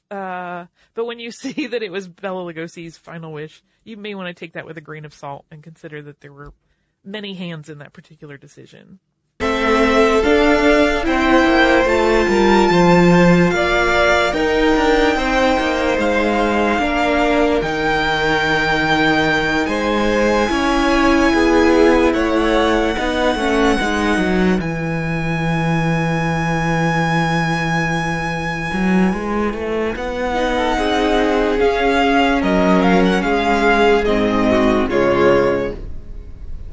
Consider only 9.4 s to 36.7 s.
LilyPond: <<
  \new Staff \with { instrumentName = "violin" } { \time 4/4 \tempo 4 = 73 e''4 f''4 g''4 a''4~ | a''4 f''4 g''2 | f''2 g''2~ | g''8 gis''2. fis''8~ |
fis''2~ fis''8 gis''4.~ | gis''1~ | gis''4 fis''2 f''4 | dis''8 f''16 fis''16 f''4 dis''4 cis''4 | }
  \new Staff \with { instrumentName = "violin" } { \time 4/4 a'2 c''4. ais'8 | c''4 d''4 ais'4 c''4~ | c''4 ais'2.~ | ais'8 c''4 cis''4 gis'4 cis''8~ |
cis''8 b'2.~ b'8~ | b'1~ | b'4.~ b'16 a'16 gis'2 | ais'4 gis'4. fis'8 f'4 | }
  \new Staff \with { instrumentName = "viola" } { \time 4/4 c'4 d'4 e'4 f'4~ | f'2 dis'2~ | dis'4 d'4 dis'2~ | dis'4. e'2~ e'8~ |
e'8 dis'8 cis'8 dis'4 e'4.~ | e'1~ | e'4. dis'4. cis'4~ | cis'2 c'4 gis4 | }
  \new Staff \with { instrumentName = "cello" } { \time 4/4 a4 d'4 c'8 ais8 a8 g8 | f4 ais4 dis'8 d'8 c'8 ais8 | gis4 ais4 dis2~ | dis8 gis4 cis'4 b4 a8~ |
a8 b8 a8 gis8 fis8 e4.~ | e2.~ e8 fis8 | gis8 a8 b4 c'4 cis'4 | fis4 gis4 gis,4 cis4 | }
>>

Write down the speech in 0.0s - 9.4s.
Uh, but when you see that it was Bela Lugosi's final wish, you may want to take that with a grain of salt and consider that there were many hands in that particular decision.